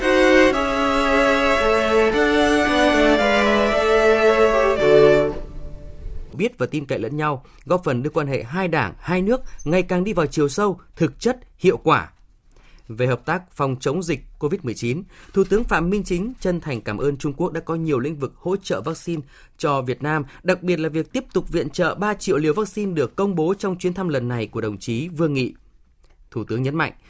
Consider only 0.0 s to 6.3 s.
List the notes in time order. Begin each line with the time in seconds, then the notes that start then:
0.00 D#4 F#4 C5 F#5
0.50 C#4 G#4 C#5 E5
1.59 A3 A4
2.12 D4 D5 F#5
2.65 B3 D4
2.92 A3
3.17 G#3 B4 F5
3.45 E5
3.72 A3 A4
4.25 C#5
4.52 G4
4.75 D3 F#4 A4 D5